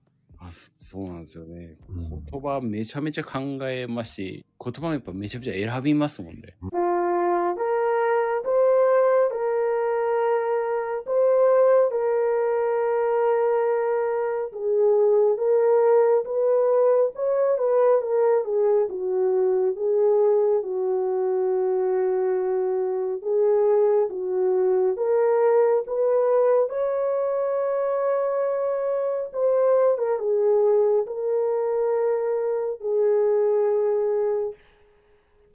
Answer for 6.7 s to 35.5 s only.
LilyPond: \new Staff \with { instrumentName = "horn" } { \time 4/4 \tempo 4 = 69 f'4 ais'4 c''4 ais'4~ | ais'4 c''4 ais'2~ | ais'4 gis'4 ais'4 b'4 | cis''8 b'8 ais'8 gis'8 fis'4 gis'4 |
fis'2. gis'4 | fis'4 ais'4 b'4 cis''4~ | cis''2 c''8. ais'16 gis'4 | ais'2 gis'2 | }